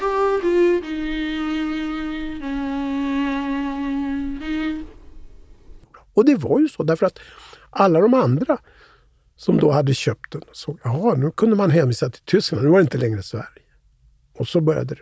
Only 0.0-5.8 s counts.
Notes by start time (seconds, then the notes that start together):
0.00 G4
0.42 F4
0.82 D#4
2.40 C#4
4.40 D#4